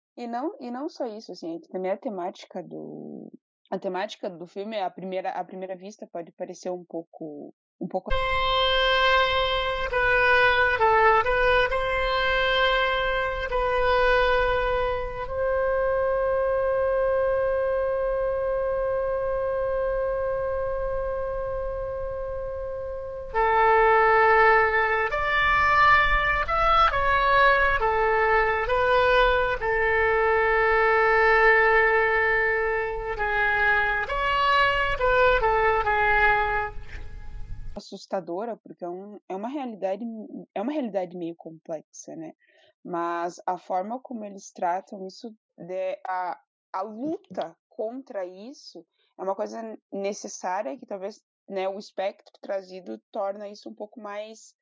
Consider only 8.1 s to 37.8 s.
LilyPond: \new Staff \with { instrumentName = "oboe" } { \time 4/4 \tempo 4 = 67 c''2 b'4 a'8 b'8 | c''2 b'2 | c''1~ | c''1~ |
c''4 a'2 d''4~ | d''8 e''8 cis''4 a'4 b'4 | a'1 | gis'4 cis''4 b'8 a'8 gis'4 | }